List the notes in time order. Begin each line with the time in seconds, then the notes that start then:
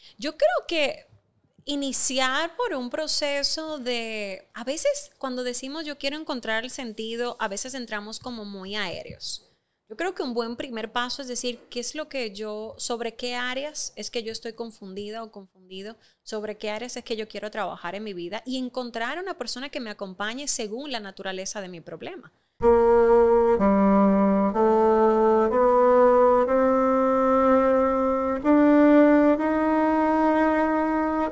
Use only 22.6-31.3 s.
22.61 A#3
23.58 G3
24.53 A3
25.50 B3
26.46 C4
28.43 D4
29.37 D#4